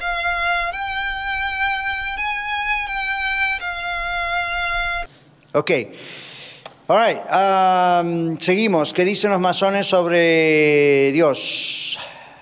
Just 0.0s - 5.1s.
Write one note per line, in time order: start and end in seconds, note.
0.00 0.72 F5
0.72 2.17 G5
2.17 2.87 G#5
2.87 3.59 G5
3.59 5.04 F5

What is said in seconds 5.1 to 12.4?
Ok. All right. Um, seguimos. ¿Qué dicen los masones sobre Dios?